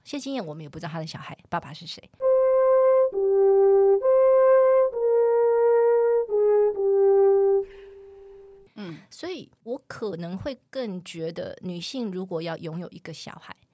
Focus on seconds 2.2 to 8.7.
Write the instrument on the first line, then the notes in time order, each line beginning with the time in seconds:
horn
2.20 C5
3.12 G4
4.01 C5
4.92 A#4
6.28 G#4
6.75 G4